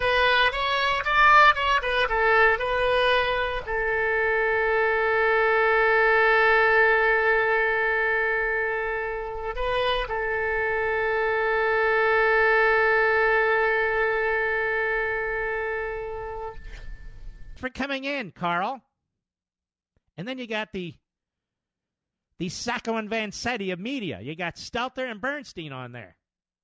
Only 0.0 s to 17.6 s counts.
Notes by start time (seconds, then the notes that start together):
0.00 B4
0.52 C#5
1.04 D5
1.54 C#5
1.82 B4
2.09 A4
2.58 B4
3.66 A4
9.55 B4
10.08 A4